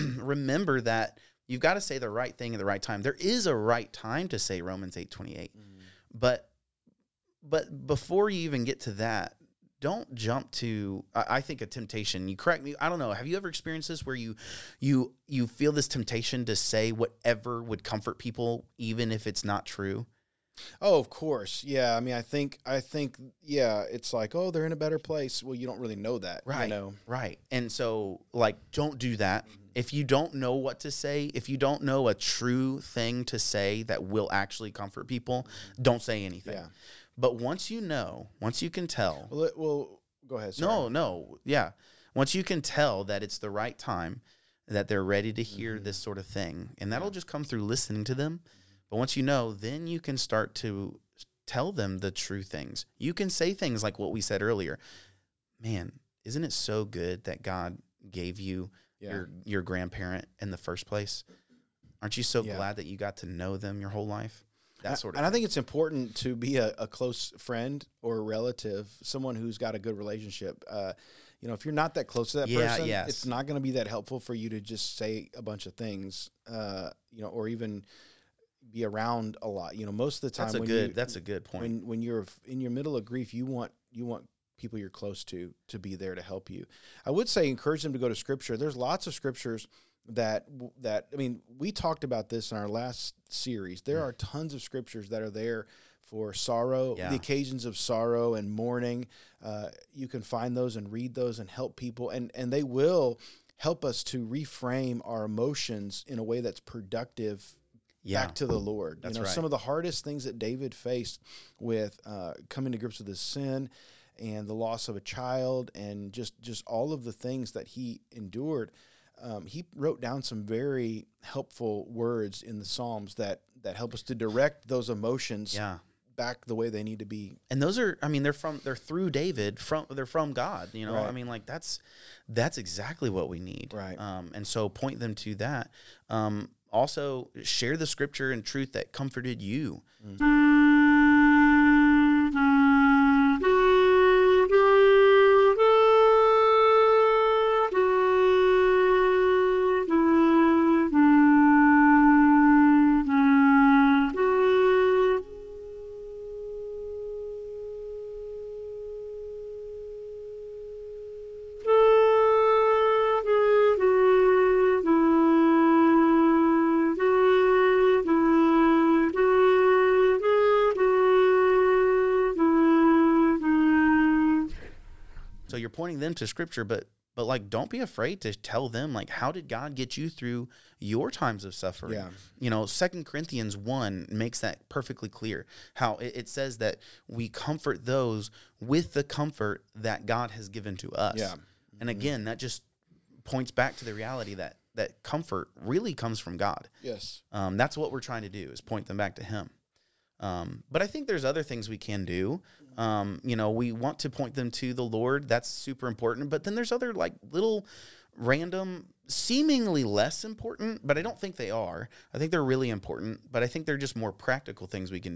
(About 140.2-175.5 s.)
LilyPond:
\new Staff \with { instrumentName = "clarinet" } { \time 4/4 \tempo 4 = 56 d'2 cis'4 fis'4 | g'4 a'2 fis'4~ | fis'4 e'4 d'2 | cis'4 fis'4 gis'2~ |
gis'1 | a'4. gis'8 fis'4 e'4~ | e'4 fis'4 e'4 fis'4 | gis'8 fis'4. e'4 dis'4 | }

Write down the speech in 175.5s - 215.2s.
so you're pointing them to scripture but but like don't be afraid to tell them like how did god get you through your times of suffering Yeah. you know second corinthians 1 makes that perfectly clear how it, it says that we comfort those with the comfort that god has given to us Yeah. and again, that just points back to the reality that that comfort really comes from God. Yes. Um, that's what we're trying to do is point them back to Him. Um, but I think there's other things we can do. Um, you know, we want to point them to the Lord. That's super important. But then there's other like little random, seemingly less important, but I don't think they are. I think they're really important, but I think they're just more practical things we can